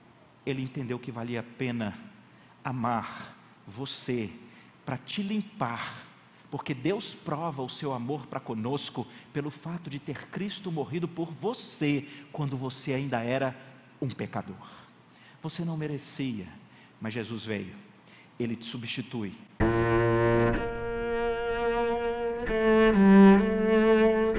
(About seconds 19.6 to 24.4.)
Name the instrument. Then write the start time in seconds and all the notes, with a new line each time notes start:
cello
19.60 A#2
20.56 A#3
22.48 A3
22.93 G3
23.39 A3